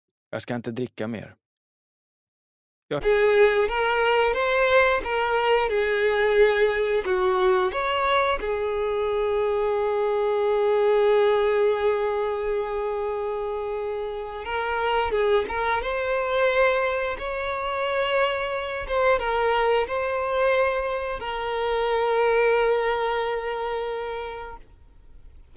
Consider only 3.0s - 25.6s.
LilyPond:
\new Staff \with { instrumentName = "violin" } { \time 4/4 \tempo 4 = 89 gis'4 ais'4 c''4 ais'4 | gis'2 fis'4 cis''4 | gis'1~ | gis'1~ |
gis'4 ais'4 gis'8 ais'8 c''4~ | c''4 cis''2~ cis''8 c''8 | ais'4 c''2 ais'4~ | ais'1 | }